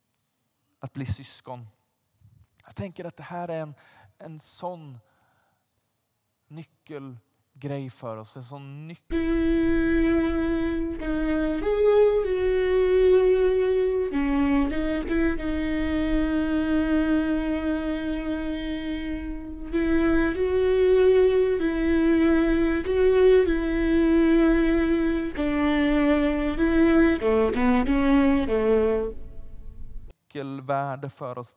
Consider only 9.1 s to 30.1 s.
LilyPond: \new Staff \with { instrumentName = "viola" } { \time 4/4 \tempo 4 = 96 e'2. dis'4 | gis'4 fis'2. | cis'4 dis'8 e'8 dis'2~ | dis'1~ |
dis'4 e'4 fis'2 | e'2 fis'4 e'4~ | e'2 d'2 | e'4 a8 b8 cis'4 a4 | }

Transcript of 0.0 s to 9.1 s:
att bli syskon. Jag tänker att det här är en, en sån nyckelgrej för oss, en sån